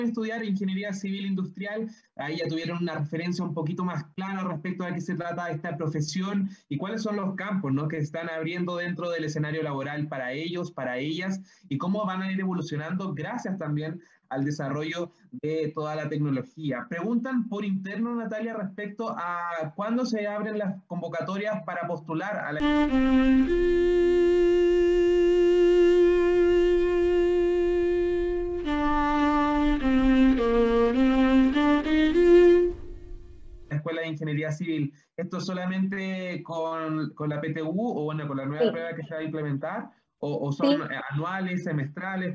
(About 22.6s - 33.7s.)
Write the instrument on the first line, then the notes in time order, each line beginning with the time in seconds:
viola
22.60 D4
22.89 C4
23.47 F4
28.64 D4
29.81 C4
30.38 A#3
30.94 C4
31.53 D4
31.85 D#4
32.13 F4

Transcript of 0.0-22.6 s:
en estudiar ingeniería civil industrial, ahí ya tuvieron una referencia un poquito más clara respecto a qué se trata esta profesión y cuáles son los campos ¿no? que están abriendo dentro del escenario laboral para ellos, para ellas, y cómo van a ir evolucionando gracias también al desarrollo de toda la tecnología. Preguntan por interno, Natalia, respecto a cuándo se abren las convocatorias para postular a la